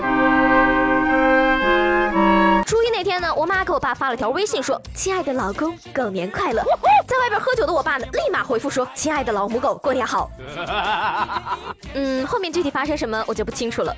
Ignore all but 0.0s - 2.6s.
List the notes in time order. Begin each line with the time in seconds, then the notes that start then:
0.00 C3 D#4 G4 C5
1.04 C4 C5 G5
1.59 G#3 F4 G#5
2.08 G3 E4 C#5 A#5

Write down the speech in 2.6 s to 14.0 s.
初一那天呢，我妈给我爸发了条微信说：“亲爱的老公，狗年快乐。”在外边喝酒的我爸呢，立马回复说：“亲爱的老母狗，过年好。”嗯，后面具体发生什么我就不清楚了。